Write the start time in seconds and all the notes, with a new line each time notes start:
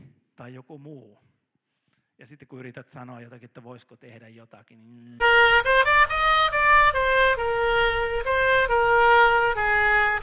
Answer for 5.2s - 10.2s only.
5.20 A#4
5.65 C5
5.85 D5
6.09 D#5
6.51 D5
6.93 C5
7.37 A#4
8.25 C5
8.68 A#4
9.55 G#4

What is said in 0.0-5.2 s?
tai joku muu, Ja sitten kun yrität sanoa jotakin, että voisiko tehdä jotakin,